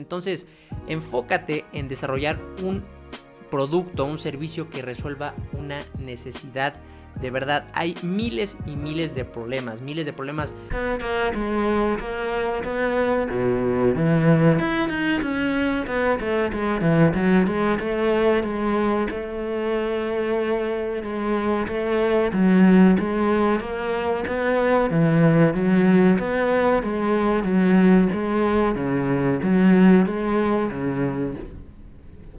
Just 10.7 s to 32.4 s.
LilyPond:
\new Staff \with { instrumentName = "cello" } { \time 4/4 \tempo 4 = 93 b8 ais8 gis4 ais4 b4 | b,4 e4 e'8 dis'8 cis'4 | b8 a8 gis8 e8 fis8 gis8 a4 | gis4 a2. |
gis4 a4 fis4 gis4 | ais4 b4 e4 fis4 | b4 gis4 fis4 gis4 | cis4 fis4 gis4 cis4 | }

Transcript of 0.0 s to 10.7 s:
Entonces, enfócate en desarrollar un producto, un servicio que resuelva una necesidad de verdad, hay miles y miles de problemas, miles de problemas.